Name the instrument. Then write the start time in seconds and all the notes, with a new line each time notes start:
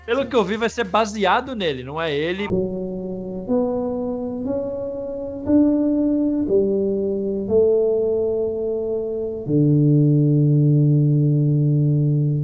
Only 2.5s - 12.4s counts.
tuba
2.50 F#3
3.47 B3
4.45 C#4
5.46 D4
6.48 G3
7.48 A3
9.46 D3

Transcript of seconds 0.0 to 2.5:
Pelo que eu vi, vai ser baseado nele, não é ele, Ah.